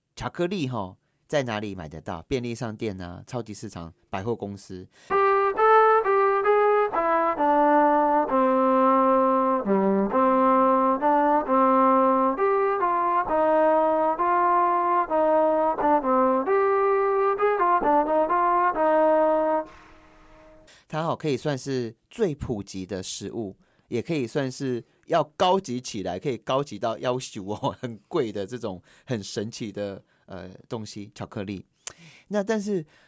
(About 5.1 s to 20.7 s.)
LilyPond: \new Staff \with { instrumentName = "trombone" } { \time 4/4 \tempo 4 = 132 g'4 a'4 g'4 gis'4 | e'4 d'2 c'4~ | c'2 g4 c'4~ | c'4 d'4 c'2 |
g'4 f'4 dis'2 | f'2 dis'4. d'8 | c'4 g'2 gis'8 f'8 | d'8 dis'8 f'4 dis'2 | }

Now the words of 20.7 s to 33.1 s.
它好可以算是最普及的食物，也可以算是要高级起来，可以高级到要求哦， 很贵的这种很神奇的呃东西，巧克力。那但是